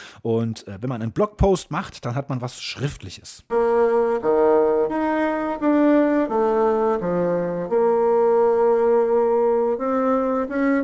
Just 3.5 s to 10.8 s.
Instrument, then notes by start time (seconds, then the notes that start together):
bassoon
3.50 A#3
4.22 D#3
4.89 D#4
5.60 D4
6.28 A3
7.00 F3
7.69 A#3
9.78 C4
10.49 C#4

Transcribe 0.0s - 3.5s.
Und äh, wenn man einen Blogpost macht, dann hat man was Schriftliches.